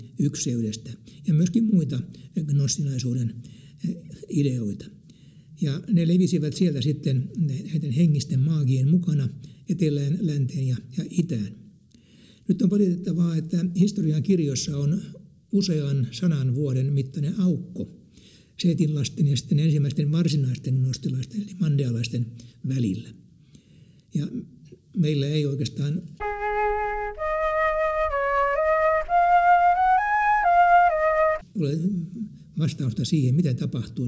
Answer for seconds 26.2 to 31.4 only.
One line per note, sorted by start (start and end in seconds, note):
26.20 27.13 G#4
27.17 28.10 D#5
28.10 28.55 C#5
28.55 29.02 D#5
29.08 29.74 F5
29.74 29.97 F#5
29.97 30.43 G#5
30.43 30.89 F5
30.89 31.37 D#5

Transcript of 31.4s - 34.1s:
ole vastausta siihen, mitä tapahtuu